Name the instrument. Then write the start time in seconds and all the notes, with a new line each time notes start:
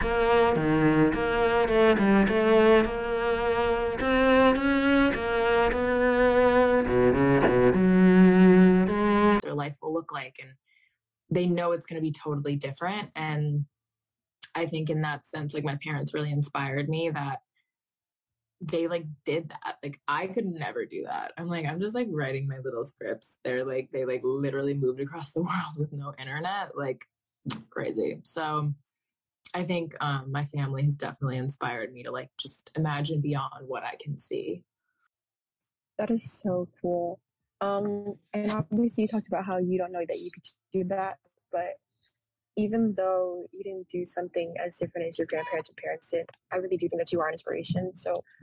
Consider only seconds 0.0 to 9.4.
cello
0.01 A#3
0.56 D#3
1.14 A#3
1.68 A3
1.98 G3
2.28 A3
2.84 A#3
4.00 C4
4.55 C#4
5.14 A#3
5.72 B3
6.88 B2
7.13 C#3
7.47 B2
7.72 F#3
8.87 G#3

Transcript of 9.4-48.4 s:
their life will look like and they know it's going to be totally different and I think in that sense, like my parents really inspired me that they like did that. Like I could never do that. I'm like, I'm just like writing my little scripts. They're like, they like literally moved across the world with no internet. Like crazy. So I think um, my family has definitely inspired me to like just imagine beyond what I can see. That is so cool. Um, and obviously, you talked about how you don't know that you could do that, but even though you didn't do something as different as your grandparents and parents did, I really do think that you are an inspiration. So